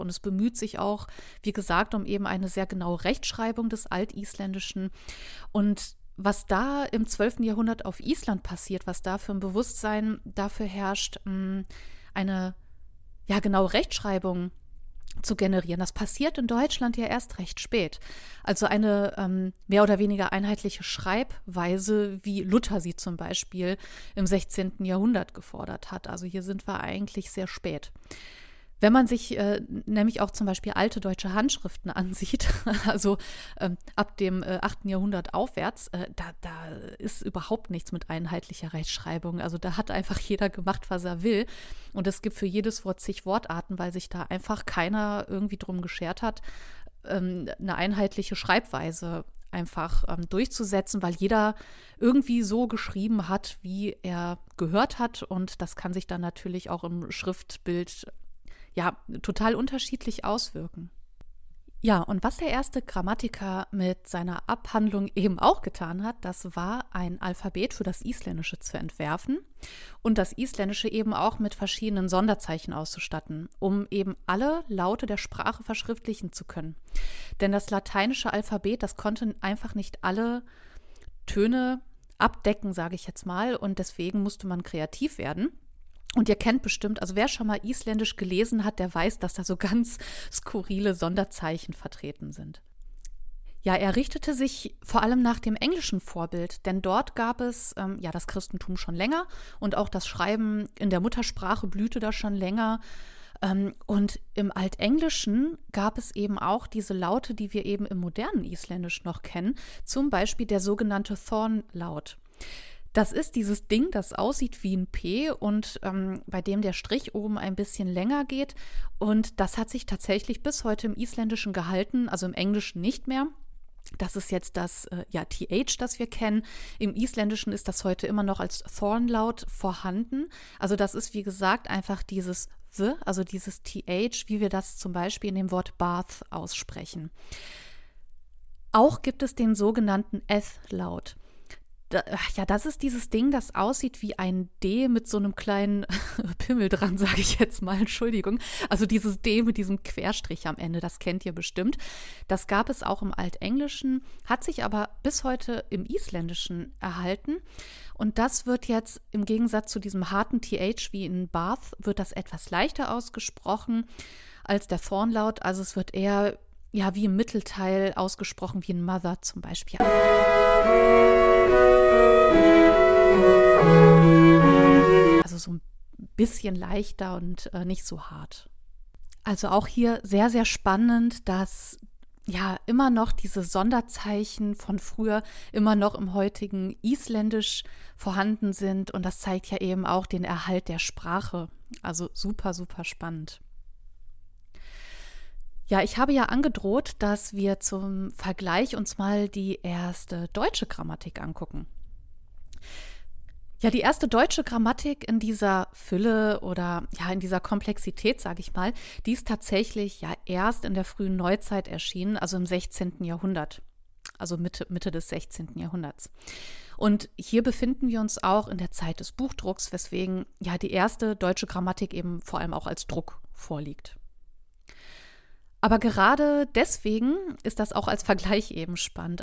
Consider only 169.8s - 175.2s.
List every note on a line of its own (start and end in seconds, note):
169.80 170.65 G#3
169.80 170.66 G#4
169.80 170.63 B4
169.80 171.48 E5
170.65 171.48 A#3
170.65 172.30 F#4
170.65 171.48 C#5
171.48 171.90 B3
171.48 174.39 B4
171.48 172.32 D#5
171.90 172.31 A#3
172.30 173.15 G#3
172.30 172.71 E4
172.30 173.15 E5
172.73 173.57 F#4
173.15 173.56 F#3
173.15 173.59 D#5
173.57 174.44 E3
173.57 173.99 G#4
173.57 175.22 C#5
174.02 174.41 E4
174.39 175.22 F#3
174.39 174.82 C#4
174.39 175.22 A#4
174.83 175.04 F#4
175.04 175.22 E4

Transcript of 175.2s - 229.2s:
Also so ein bisschen leichter und äh, nicht so hart. Also auch hier sehr, sehr spannend, dass ja immer noch diese Sonderzeichen von früher immer noch im heutigen Isländisch vorhanden sind. Und das zeigt ja eben auch den Erhalt der Sprache. Also super, super spannend. Ja, ich habe ja angedroht, dass wir zum Vergleich uns mal die erste deutsche Grammatik angucken. Ja, die erste deutsche Grammatik in dieser Fülle oder ja in dieser Komplexität, sage ich mal, die ist tatsächlich ja erst in der frühen Neuzeit erschienen, also im 16. Jahrhundert, also Mitte, Mitte des 16. Jahrhunderts. Und hier befinden wir uns auch in der Zeit des Buchdrucks, weswegen ja die erste deutsche Grammatik eben vor allem auch als Druck vorliegt. Aber gerade deswegen ist das auch als Vergleich eben spannend.